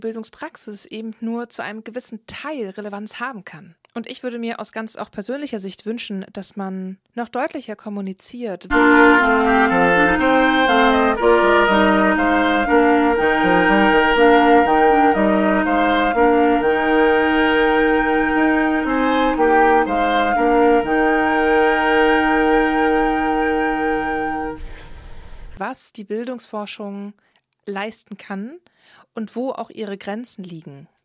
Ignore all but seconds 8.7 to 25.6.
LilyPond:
<<
  \new Staff \with { instrumentName = "flute" } { \time 4/4 \tempo 4 = 121 ais'4 f''2 g''4 | f''8 dis''8 d''4 dis''4 f''4~ | f''4 g''2 f''4 | g''4 dis''4 f''2 |
g''1~ | g''8 gis''4 g''4 f''4.~ | f''8 g''2.~ g''8~ | g''1 | }
  \new Staff \with { instrumentName = "oboe" } { \time 4/4 f'4. g'8 a'4 c''4~ | c''4 ais'2 c''4 | ais'1~ | ais'2 c''4 ais'4~ |
ais'1~ | ais'8 c''4 g'4 c''4 ais'8~ | ais'1~ | ais'1 | }
  \new Staff \with { instrumentName = "clarinet" } { \time 4/4 d'4 c'4. d'16 dis'4~ dis'16 | c'4 f'4 dis'2 | d'4 dis'2 d'4 | dis'8 d'8 dis'2 d'4 |
dis'1~ | dis'2.~ dis'8 d'8~ | d'8 dis'2.~ dis'8~ | dis'1 | }
  \new Staff \with { instrumentName = "bassoon" } { \time 4/4 ais4 a4 f4 c'4 | a4 ais8 gis8 g4 gis4 | ais4 dis8 f8 g8 dis8 ais4 | dis4 g4 gis4 ais4 |
dis2.~ dis8 dis'8~ | dis'8 c'4 ais4 gis4 ais8~ | ais8 dis2.~ dis8~ | dis1 | }
>>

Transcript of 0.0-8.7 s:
Bildungspraxis eben nur zu einem gewissen Teil Relevanz haben kann. Und ich würde mir aus ganz auch persönlicher Sicht wünschen, dass man noch deutlicher kommuniziert,